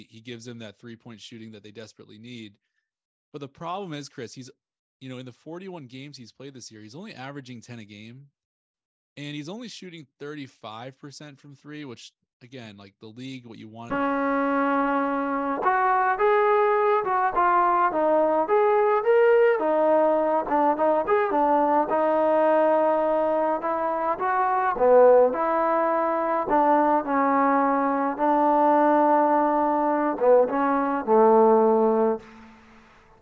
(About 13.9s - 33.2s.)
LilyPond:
\new Staff \with { instrumentName = "trombone" } { \time 4/4 \tempo 4 = 105 cis'2. fis'4 | gis'4. fis'8 f'4 dis'4 | gis'4 ais'4 dis'4. d'8 | dis'8 gis'8 d'4 dis'2~ |
dis'4 e'4 fis'4 b4 | e'2 d'4 cis'4~ | cis'4 d'2.~ | d'8 b8 cis'4 a2 | }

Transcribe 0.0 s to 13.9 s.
He gives them that three point shooting that they desperately need. But the problem is, Chris, he's, you know, in the 41 games he's played this year, he's only averaging 10 a game and he's only shooting 35% from three, which again, like the league, what you want